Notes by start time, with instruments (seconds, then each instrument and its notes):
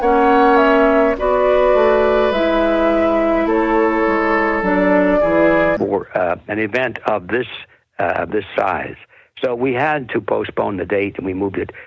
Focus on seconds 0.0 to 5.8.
0.00 bassoon A#3, clarinet C#4, oboe C#5, flute F#5
0.56 flute E5
1.17 bassoon B3, clarinet F#4, oboe B4, flute D5
1.74 bassoon A3
2.31 bassoon G#3, clarinet E4, flute E5
3.45 bassoon A3, oboe A4, flute C#5
4.07 bassoon G#3
4.62 bassoon F#3, clarinet D4, flute D5
5.20 bassoon E3, clarinet E4, oboe G#4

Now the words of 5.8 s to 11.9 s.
for uh, an event of this uh, this size. So we had to postpone the date, and we moved it